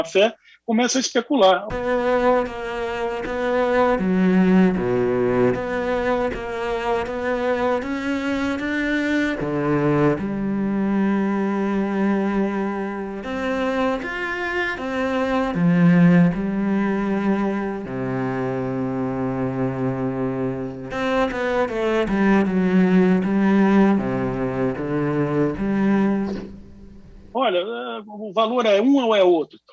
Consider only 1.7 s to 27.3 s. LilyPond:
\new Staff \with { instrumentName = "cello" } { \time 4/4 \tempo 4 = 78 b4 ais4 b4 fis4 | b,4 b4 ais4 b4 | cis'4 d'4 d4 g4~ | g2. c'4 |
f'4 c'4 f4 g4~ | g4 c2.~ | c4 c'8 b8 a8 g8 fis4 | g4 c4 d4 g4 | }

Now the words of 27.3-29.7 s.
Olha, é, o valor é um ou é outro.